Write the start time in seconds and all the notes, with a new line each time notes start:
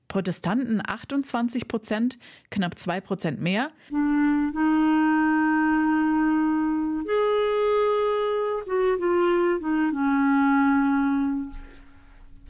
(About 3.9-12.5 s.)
3.90 D4
4.52 D#4
7.05 G#4
8.66 F#4
8.98 F4
9.59 D#4
9.91 C#4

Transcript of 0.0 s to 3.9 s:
Protestanten 28 Prozent, knapp zwei Prozent mehr.